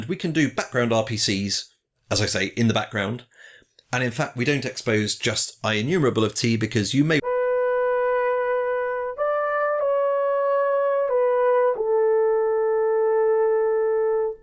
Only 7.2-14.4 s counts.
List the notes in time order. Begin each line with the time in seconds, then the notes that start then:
7.22 B4
9.17 D5
9.80 C#5
11.09 B4
11.76 A4